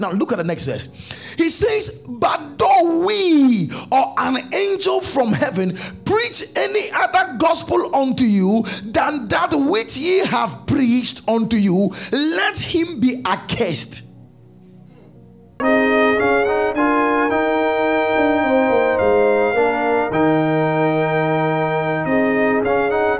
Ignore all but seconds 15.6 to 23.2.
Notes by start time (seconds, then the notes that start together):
15.60 C4 D#4 G#4 D#5
16.16 C#4 F5
16.45 D#4 F#5
16.73 D4 F4 A#4 G#5
17.30 D#4 G5
18.16 D4
18.43 C4 C5
18.69 A#3
18.98 G#3 F5
19.53 A#3 D4 A#4
20.10 D#3 D#4 G5
22.05 C4 G#4 D#5
22.62 C#4 F5
22.90 D#4 F#5